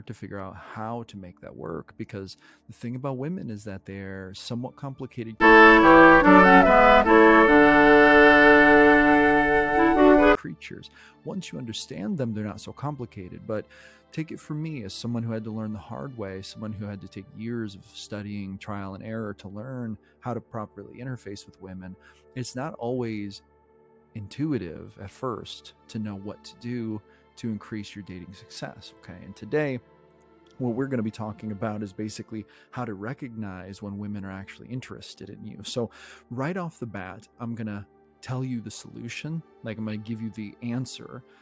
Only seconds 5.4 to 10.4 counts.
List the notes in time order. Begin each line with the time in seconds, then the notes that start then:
5.40 A3 E4 A4 C#5
5.81 E3 G4
6.20 F#3 D4 A4 D5
6.43 C#4 F#5
6.61 G#3 B3 B4 E5
7.04 A3 E4 A4 C#5
7.46 D3 D4 F#5
9.75 E4
9.94 D4 F#4
10.17 G#4 B4